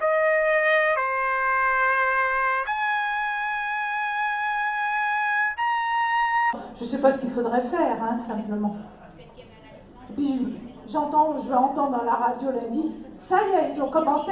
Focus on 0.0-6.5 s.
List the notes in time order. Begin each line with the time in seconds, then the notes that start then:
0.00 D#5
0.95 C5
2.66 G#5
5.56 A#5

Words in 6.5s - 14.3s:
ne sais pas ce qu'il faudrait faire, hein, simplement. Puis, j'entends, je vais entendre dans la radio lundi, ça y est, ils ont commencé